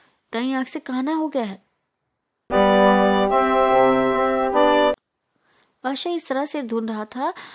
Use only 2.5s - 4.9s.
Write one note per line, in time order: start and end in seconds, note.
2.50 3.30 G3
2.50 3.28 B3
2.50 4.93 G4
2.50 3.29 D5
3.28 4.49 C4
3.28 3.71 C4
3.28 4.51 E5
3.71 4.12 C3
4.13 4.52 C4
4.51 4.92 B3
4.51 4.92 D4
4.51 4.94 D5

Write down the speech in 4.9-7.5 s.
बादशाह इस तरह से ढूंढ रहा था